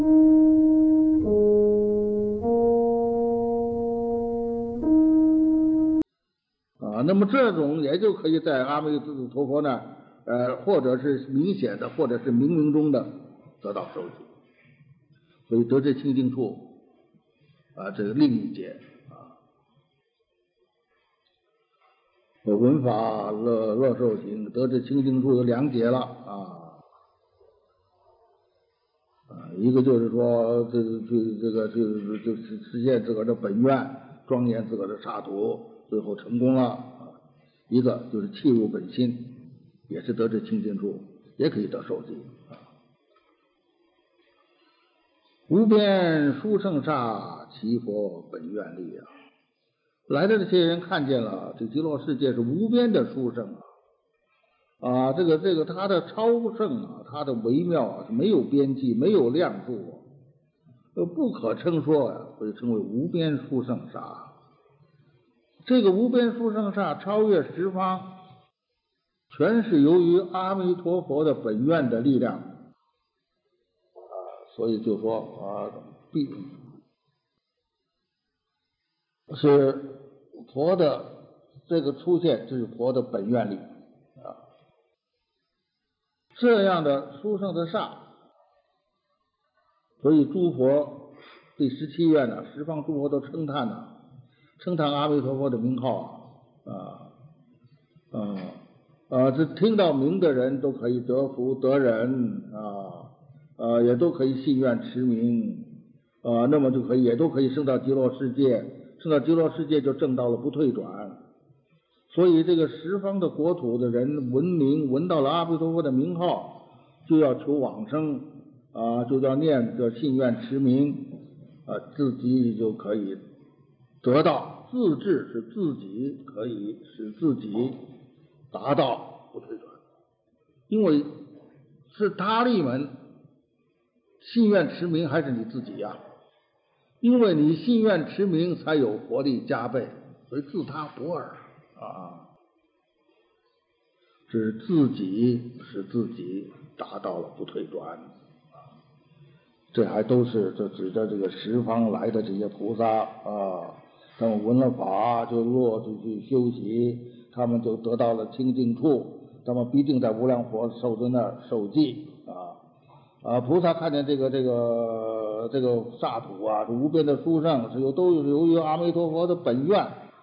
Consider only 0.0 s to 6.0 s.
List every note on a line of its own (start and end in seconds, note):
0.00 1.20 D#4
1.24 2.41 G#3
2.41 4.81 A#3
4.82 6.02 D#4